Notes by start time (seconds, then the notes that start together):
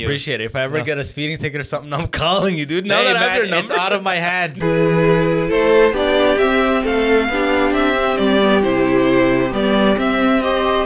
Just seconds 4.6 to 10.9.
4.60 E3 E4 G#4 B4
5.47 A3 A4 C5
5.92 B3 D4 G4 D5
6.38 C4 E5
6.83 A3 A4 F5
7.28 B3 D4 G4
7.71 C4 E5
7.94 C4
8.17 G3 D5
8.42 B3
8.62 C3 E4 C5
9.50 G3 B3 D5
9.96 C4 E5
10.42 G4 C5 D#5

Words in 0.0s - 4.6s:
appreciate it. If I ever No. get a speeding ticket or something, I'm calling you, dude. Now Hey, that I have man, your number, it's out of my hands.